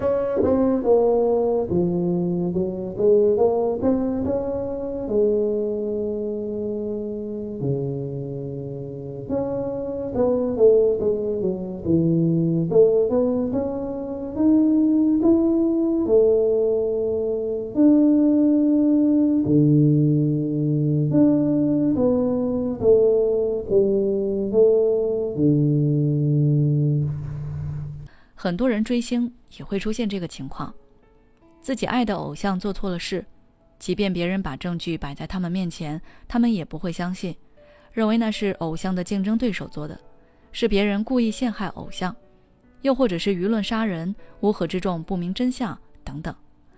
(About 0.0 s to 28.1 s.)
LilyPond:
\new Staff \with { instrumentName = "tuba" } { \time 4/4 \tempo 4 = 71 cis'8 c'8 ais4 f4 fis8 gis8 | ais8 c'8 cis'4 gis2~ | gis4 cis2 cis'4 | b8 a8 gis8 fis8 e4 a8 b8 |
cis'4 dis'4 e'4 a4~ | a4 d'2 d4~ | d4 d'4 b4 a4 | g4 a4 d2 | }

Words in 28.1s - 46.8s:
很多人追星也会出现这个情况：自己爱的偶像做错了事。即便别人把证据摆在他们面前，他们也不会相信，认为那是偶像的竞争对手做的，是别人故意陷害偶像，又或者是舆论杀人、乌合之众不明真相等等。